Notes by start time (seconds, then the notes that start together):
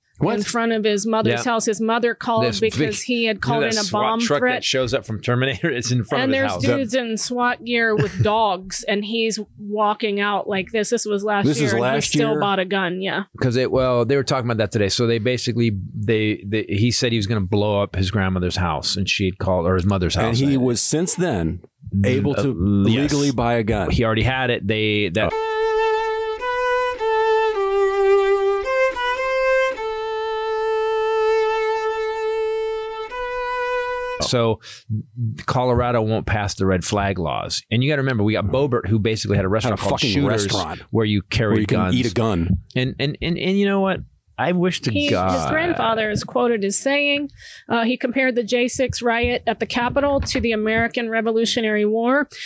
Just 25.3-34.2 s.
25.30 A4
26.39 B4
26.98 A4
27.54 G4
28.64 C5
28.94 B4
29.17 C5
29.76 A4
33.10 B4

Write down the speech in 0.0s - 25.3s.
What? in front of his mother's Yeah. house. His mother called This because big- he had You know called in a SWAT bomb truck that threat. shows up from Terminator. It's in front And of his house. And there's house. dudes in SWAT gear with dogs, and he's walking out like this. This was last This year, is and he last still bought a gun. Yeah, because it well they were talking about that today so they basically they, they he said he was going to blow up his grandmother's house and she had called or his mother's house. and house he was since then able to Uh, yes. legally buy a gun. he already had it they that Oh.